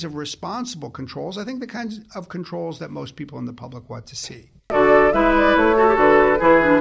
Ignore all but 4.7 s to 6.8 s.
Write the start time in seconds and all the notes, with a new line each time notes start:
4.70 D3 F#4 A4 D5
5.12 G#3 E4 B4 E5
5.37 D5
5.56 A3 C#5
5.76 F#4 A4
5.88 G4
5.94 D3 F#4 B4
6.38 E3 E4 G#4
6.62 D4